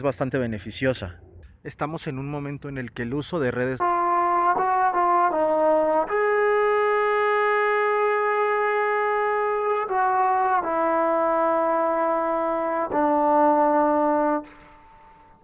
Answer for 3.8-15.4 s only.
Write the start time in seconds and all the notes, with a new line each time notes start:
3.80 F4
4.57 F#4
4.94 F4
5.31 D#4
6.08 G#4
9.88 F#4
10.63 E4
12.91 D4